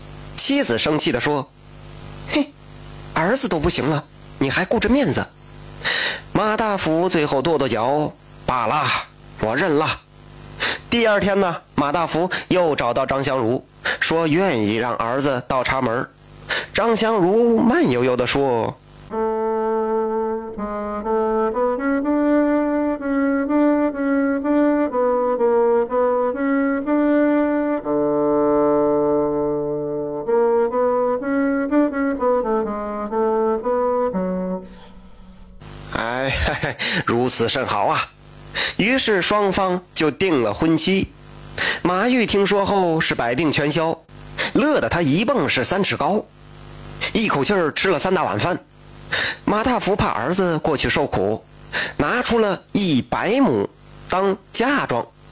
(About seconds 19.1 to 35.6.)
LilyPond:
\new Staff \with { instrumentName = "bassoon" } { \time 4/4 \tempo 4 = 124 a2. gis4 | a4 b8 cis'8 d'2 | cis'4 d'4 cis'4 d'4 | b4 ais4 b4 cis'4 |
d'2 d2~ | d2. ais4 | b4 cis'4 d'8 cis'8 b8 a8 | gis4 a4 b4 fis4 | }